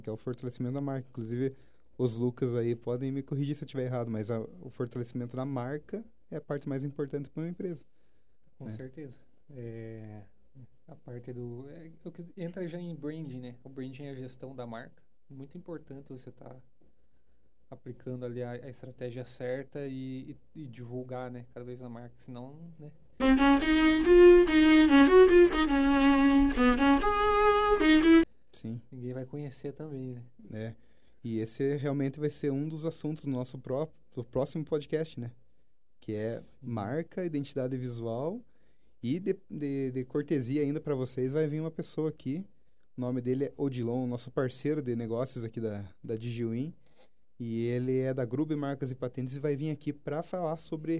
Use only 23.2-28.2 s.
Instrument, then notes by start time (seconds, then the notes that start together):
viola
23.20 C4
23.38 C#4
23.61 D#4
24.05 F4
24.47 D#4
24.88 C#4
25.07 F#4
25.28 F4
25.53 D#4
25.67 C#4
26.57 B3
26.78 C#4
27.01 G#4
27.80 D#4
28.03 E4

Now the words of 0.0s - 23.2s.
Que é o fortalecimento da marca. Inclusive, os Lucas aí podem me corrigir se eu estiver errado, mas a, o fortalecimento da marca é a parte mais importante para uma empresa. Com né? certeza. É, A parte do. É, que entra já em branding, né? O branding é a gestão da marca. Muito importante você estar tá aplicando ali a, a estratégia certa e, e, e, divulgar, né? Cada vez a marca, senão, né?